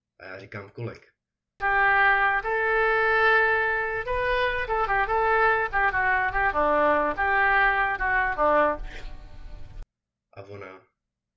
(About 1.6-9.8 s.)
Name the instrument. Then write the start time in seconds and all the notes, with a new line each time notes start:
oboe
1.60 G4
2.43 A4
4.05 B4
4.67 A4
4.87 G4
5.07 A4
5.72 G4
5.92 F#4
6.32 G4
6.52 D4
7.16 G4
7.98 F#4
8.36 D4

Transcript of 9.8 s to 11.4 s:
A ona,